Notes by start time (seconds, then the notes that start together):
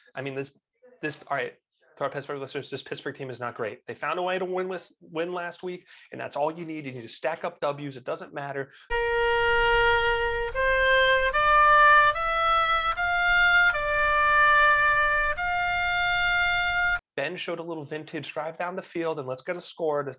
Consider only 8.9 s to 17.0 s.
8.90 A#4
10.54 C5
11.33 D5
12.14 E5
12.96 F5
13.73 D5
15.36 F5